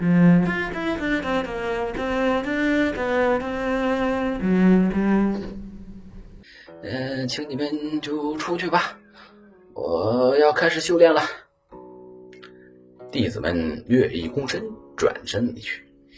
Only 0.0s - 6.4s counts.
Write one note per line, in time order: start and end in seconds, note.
0.00 0.46 F3
0.46 0.70 F4
0.73 0.98 E4
0.98 1.23 D4
1.23 1.45 C4
1.45 1.94 A#3
1.97 2.44 C4
2.44 2.94 D4
2.96 3.41 B3
3.41 4.39 C4
4.41 4.90 F#3
4.92 5.42 G3